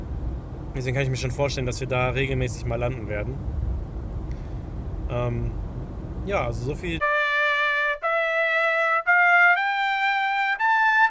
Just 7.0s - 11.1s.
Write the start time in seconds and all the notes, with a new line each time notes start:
7.00 D5
8.02 E5
9.05 F5
9.55 G5
10.58 A5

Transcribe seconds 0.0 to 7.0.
Deswegen kann ich mir schon vorstellen, dass wir da regelmäßig mal landen werden. Ähm, ja, also so viel,